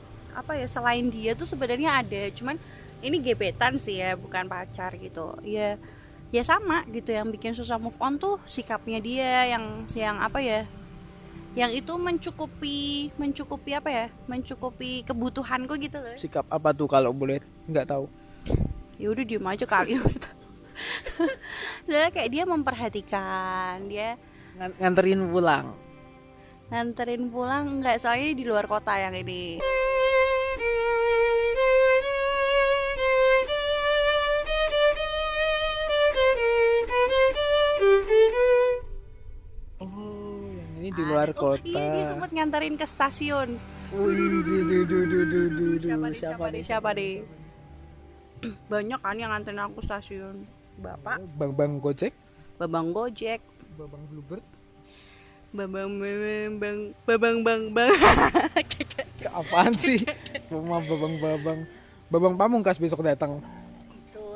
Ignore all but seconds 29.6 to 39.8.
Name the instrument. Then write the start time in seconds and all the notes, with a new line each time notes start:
violin
29.60 C5
30.58 A#4
31.55 C5
32.01 C#5
32.96 C5
33.47 D5
34.45 D#5
34.70 D5
34.95 D#5
35.89 D5
36.14 C5
36.35 A#4
36.89 B4
37.08 C5
37.34 D5
37.79 G4
38.08 A4
38.32 B4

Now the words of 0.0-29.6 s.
apa ya selain dia tuh sebenarnya ada. Cuman ini gebetan sih ya bukan pacar gitu. Ya ya sama gitu yang bikin susah move on tuh sikapnya dia yang yang apa ya yang itu mencukupi mencukupi apa ya mencukupi kebutuhanku gitu loh. Sikap apa tuh kalau boleh nggak tahu. Ya udah diem aja kali Jadi kayak dia memperhatikan dia nganterin pulang? Nganterin pulang nggak soalnya di luar kota yang ini.